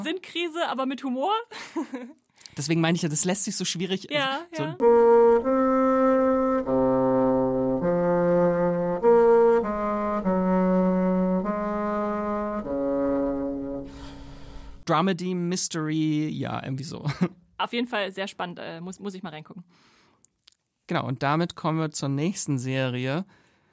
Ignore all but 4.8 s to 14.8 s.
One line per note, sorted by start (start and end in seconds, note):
4.80 5.40 A#3
5.43 6.63 C4
6.64 7.80 C3
7.80 9.00 F3
9.01 9.61 A#3
9.62 10.22 G#3
10.23 11.43 F#3
11.43 12.63 G#3
12.63 13.83 C#3